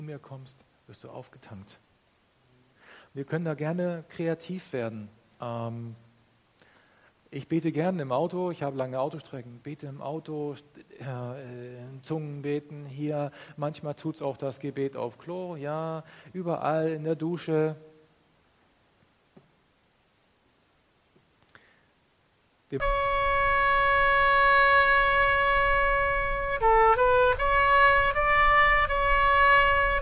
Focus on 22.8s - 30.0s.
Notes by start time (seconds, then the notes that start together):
22.80 C#5
26.60 A4
26.96 B4
27.38 C#5
28.14 D5
28.88 C#5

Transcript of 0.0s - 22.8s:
mir kommst, wirst du aufgetankt. Wir können da gerne kreativ werden. Ähm, ich bete gerne im Auto, ich habe lange Autostrecken, bete im Auto, äh, in Zungen beten, hier, manchmal tut es auch das Gebet auf Klo, ja, überall in der Dusche. Wir